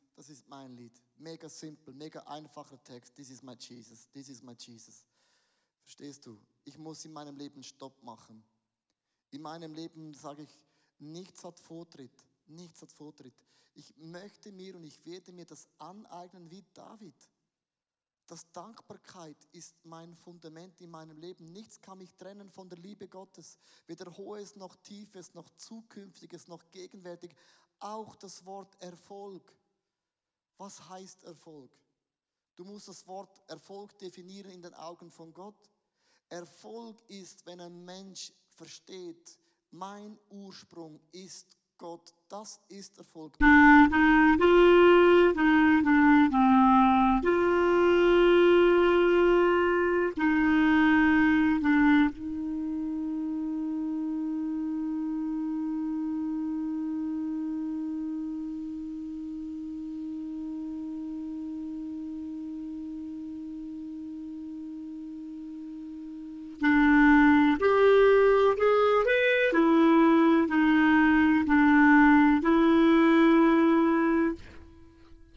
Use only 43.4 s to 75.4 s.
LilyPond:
\new Staff \with { instrumentName = "clarinet" } { \time 4/4 \tempo 4 = 62 d'8 dis'8 f'4 dis'8 d'8 c'4 | f'2. dis'4~ | dis'8 d'8 dis'2.~ | dis'1~ |
dis'1~ | dis'1 | d'4 g'4 gis'8 b'8 e'4 | dis'4 d'4 e'2 | }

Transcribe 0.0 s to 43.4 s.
Das ist mein Lied. Mega simpel, mega einfacher Text. This is my Jesus. This is my Jesus. Verstehst du? Ich muss in meinem Leben Stopp machen. In meinem Leben sage ich, nichts hat Vortritt. Nichts hat Vortritt. Ich möchte mir und ich werde mir das aneignen wie David. Das Dankbarkeit ist mein Fundament in meinem Leben. Nichts kann mich trennen von der Liebe Gottes. Weder Hohes noch Tiefes, noch Zukünftiges, noch Gegenwärtig. Auch das Wort Erfolg. Was heißt Erfolg? Du musst das Wort Erfolg definieren in den Augen von Gott. Erfolg ist, wenn ein Mensch versteht, mein Ursprung ist Gott. Das ist Erfolg.